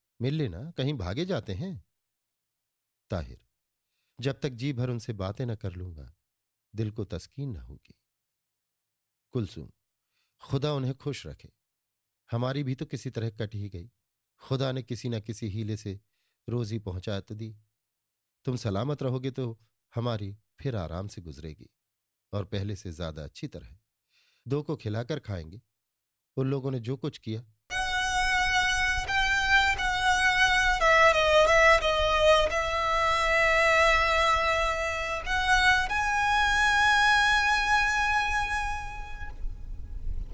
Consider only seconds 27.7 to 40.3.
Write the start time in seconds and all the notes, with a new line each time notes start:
27.70 F#5
29.07 G5
29.78 F#5
30.80 E5
31.12 D#5
31.46 E5
31.81 D#5
32.50 E5
35.26 F#5
35.88 G#5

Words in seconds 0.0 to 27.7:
मिल लेना, कहीं भागे जाते हैं। ताहिर। जब तक जी भर उनसे बातें न कर लूँगा, दिल को तस्कीन न होगी। कुलसुम खुदा उन्हें खुश रखे। हमारी भी तो किसी तरह कट ही गई। खुदा ने किसी न किसी हीले से रोजी पहुँचा तो दी। तुम सलामत रहोगे तो हमारी फिर आराम से गुजरेगी और पहले से ज़्यादा अच्छी तरह दो को खिलाकर खाएँगे। उन लोगों ने जो कुछ किया,